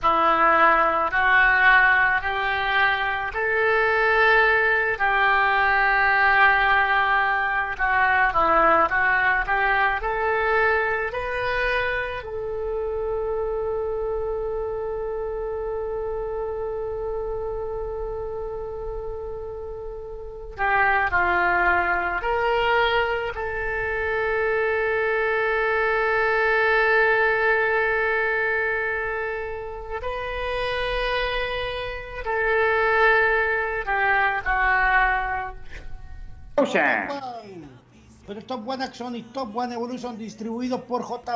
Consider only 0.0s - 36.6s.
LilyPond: \new Staff \with { instrumentName = "oboe" } { \time 4/4 \tempo 4 = 54 e'4 fis'4 g'4 a'4~ | a'8 g'2~ g'8 fis'8 e'8 | fis'8 g'8 a'4 b'4 a'4~ | a'1~ |
a'2~ a'8 g'8 f'4 | ais'4 a'2.~ | a'2. b'4~ | b'4 a'4. g'8 fis'4 | }